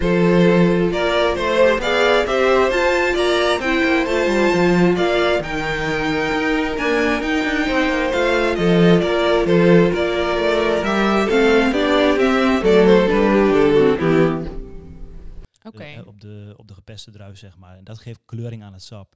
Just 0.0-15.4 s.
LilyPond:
<<
  \new Staff \with { instrumentName = "violin" } { \time 4/4 \tempo 4 = 133 c''2 d''4 c''4 | f''4 e''4 a''4 ais''4 | g''4 a''2 f''4 | g''2. gis''4 |
g''2 f''4 dis''4 | d''4 c''4 d''2 | e''4 f''4 d''4 e''4 | d''8 c''8 b'4 a'4 g'4 | }
  \new Staff \with { instrumentName = "violin" } { \time 4/4 a'2 ais'4 c''4 | d''4 c''2 d''4 | c''2. d''4 | ais'1~ |
ais'4 c''2 a'4 | ais'4 a'4 ais'2~ | ais'4 a'4 g'2 | a'4. g'4 fis'8 e'4 | }
  \new Staff \with { instrumentName = "viola" } { \time 4/4 f'2.~ f'8 g'8 | gis'4 g'4 f'2 | e'4 f'2. | dis'2. ais4 |
dis'2 f'2~ | f'1 | g'4 c'4 d'4 c'4 | a4 d'4. c'8 b4 | }
  \new Staff \with { instrumentName = "cello" } { \time 4/4 f2 ais4 a4 | b4 c'4 f'4 ais4 | c'8 ais8 a8 g8 f4 ais4 | dis2 dis'4 d'4 |
dis'8 d'8 c'8 ais8 a4 f4 | ais4 f4 ais4 a4 | g4 a4 b4 c'4 | fis4 g4 d4 e4 | }
>>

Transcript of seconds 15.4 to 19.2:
Oké. De- eh, op, de, op de gepeste druif, zeg maar. En dat geeft kleuring aan het sap.